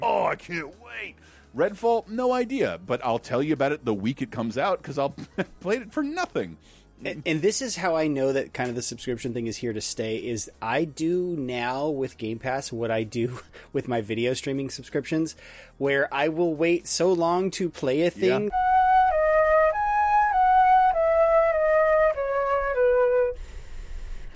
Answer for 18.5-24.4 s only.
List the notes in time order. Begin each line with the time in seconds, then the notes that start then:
18.50 F#5
19.11 D#5
19.72 G#5
20.32 F#5
20.93 E5
21.52 D#5
22.14 C#5
22.74 B4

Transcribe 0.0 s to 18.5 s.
Oh, I can't wait. Redfall, no idea, but I'll tell you about it the week it comes out because I'll played it for nothing. And, and this is how I know that kind of the subscription thing is here to stay. Is I do now with Game Pass what I do with my video streaming subscriptions, where I will wait so long to play a thing Yeah.